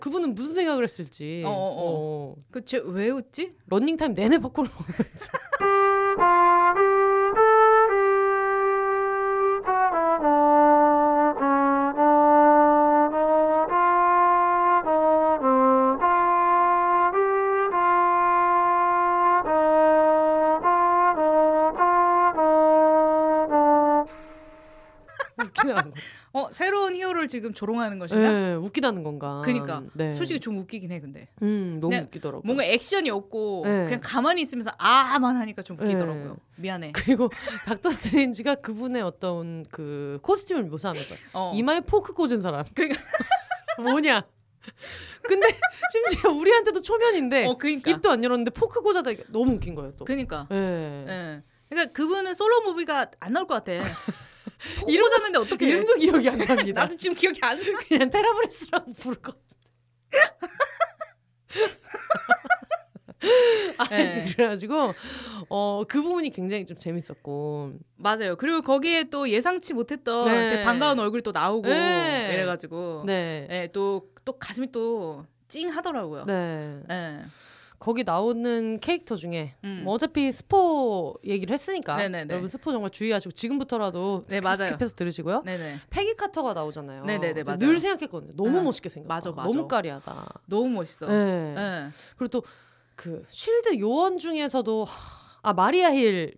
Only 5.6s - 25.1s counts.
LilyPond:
\new Staff \with { instrumentName = "trombone" } { \time 4/4 \tempo 4 = 104 g'4 f'4 g'4 a'4 | g'2. fis'8 e'8 | d'2 cis'4 d'4~ | d'4 dis'4 f'2 |
dis'4 c'4 f'2 | g'4 f'2. | dis'2 f'4 dis'4 | f'4 dis'2 d'4 | }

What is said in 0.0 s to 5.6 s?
그분은 무슨 생각을 했을지. 어. 그왜 웃지? 런닝타임 내내 팝콘을 먹으면서.